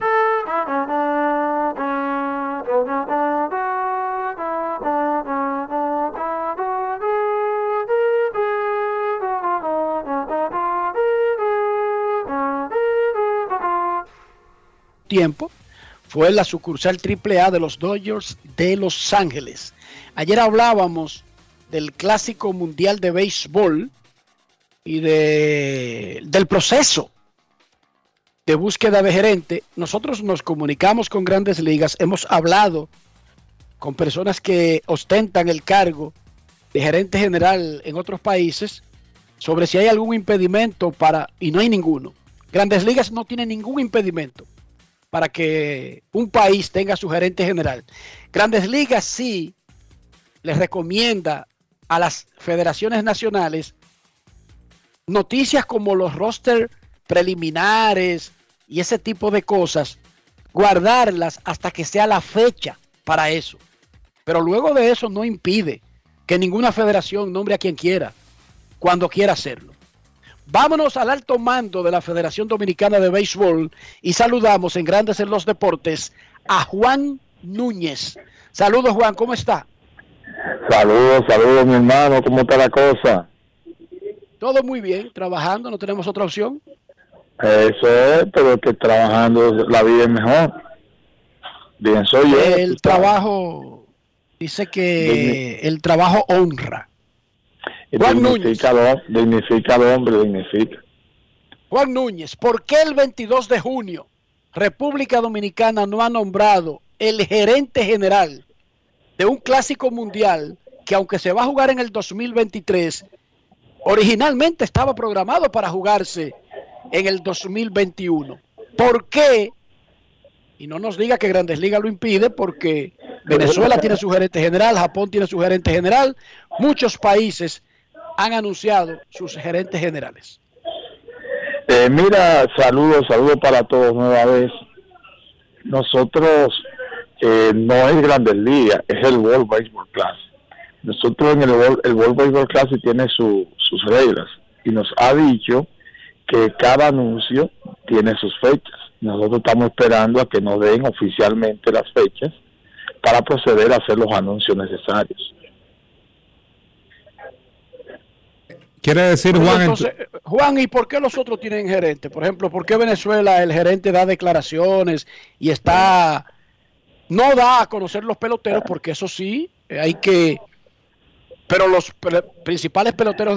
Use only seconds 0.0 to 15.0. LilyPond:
\new Staff \with { instrumentName = "trombone" } { \time 4/4 \tempo 4 = 137 a'4 e'8 cis'8 d'2 | cis'2 b8 cis'8 d'4 | fis'2 e'4 d'4 | cis'4 d'4 e'4 fis'4 |
gis'2 ais'4 gis'4~ | gis'4 fis'8 f'8 dis'4 cis'8 dis'8 | f'4 ais'4 gis'2 | cis'4 ais'4 gis'8. fis'16 f'4 | }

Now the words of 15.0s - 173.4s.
tiempo fue la sucursal AAA de los Dodgers de Los Ángeles. Ayer hablábamos del clásico mundial de béisbol y de, del proceso de búsqueda de gerente. Nosotros nos comunicamos con grandes ligas, hemos hablado con personas que ostentan el cargo de gerente general en otros países sobre si hay algún impedimento para, y no hay ninguno. Grandes ligas no tiene ningún impedimento para que un país tenga su gerente general. Grandes ligas sí les recomienda a las federaciones nacionales noticias como los roster preliminares y ese tipo de cosas, guardarlas hasta que sea la fecha para eso. Pero luego de eso no impide que ninguna federación nombre a quien quiera, cuando quiera hacerlo. Vámonos al alto mando de la Federación Dominicana de Béisbol y saludamos en Grandes en los Deportes a Juan Núñez. Saludos Juan, ¿cómo está? Saludos, saludos mi hermano, ¿cómo está la cosa? Todo muy bien, trabajando, no tenemos otra opción. Eso es, pero que trabajando la vida es mejor. Bien, soy yo. El trabajo, dice que el trabajo honra. Juan dignifica, hom- dignifica al hombre, dignifica. Juan Núñez, ¿por qué el 22 de junio República Dominicana no ha nombrado el gerente general de un clásico mundial que aunque se va a jugar en el 2023, originalmente estaba programado para jugarse en el 2021? ¿Por qué? Y no nos diga que Grandes Ligas lo impide porque Venezuela tiene su gerente general, Japón tiene su gerente general, muchos países han anunciado sus gerentes generales. Eh, mira, saludos, saludos para todos nueva vez. Nosotros eh, no es Grandes Ligas, es el World Baseball Classic. Nosotros en el World, el World Baseball Classic tiene su, sus reglas y nos ha dicho que cada anuncio tiene sus fechas. Nosotros estamos esperando a que nos den oficialmente las fechas para proceder a hacer los anuncios necesarios. Quiere decir, Juan, Entonces, eh, Juan, ¿y por qué los otros tienen gerente? Por ejemplo, ¿por qué Venezuela el gerente da declaraciones y está no da a conocer los peloteros? Porque eso sí, eh, hay que pero los principales peloteros